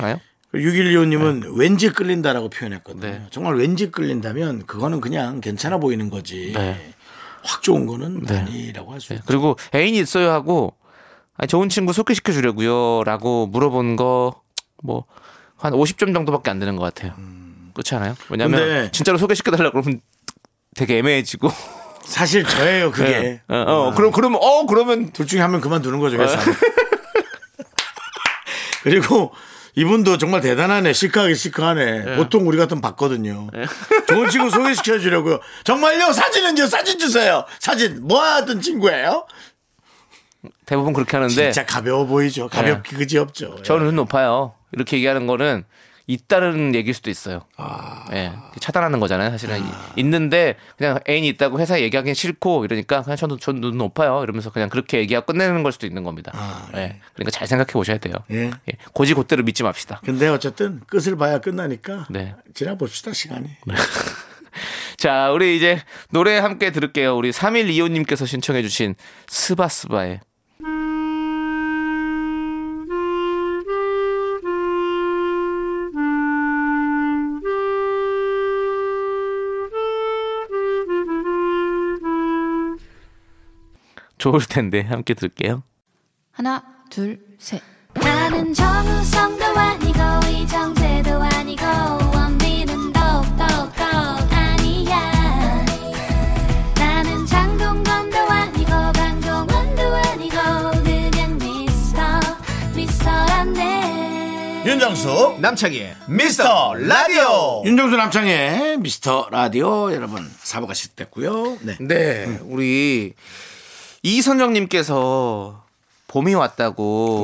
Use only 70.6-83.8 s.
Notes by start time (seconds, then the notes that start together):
70.60 D#4
72.86 F4
73.64 G4
74.41 F4
75.91 D4
77.41 G4
79.70 A4
80.49 G4
80.86 F4
81.05 E4
81.22 F4
82.00 E4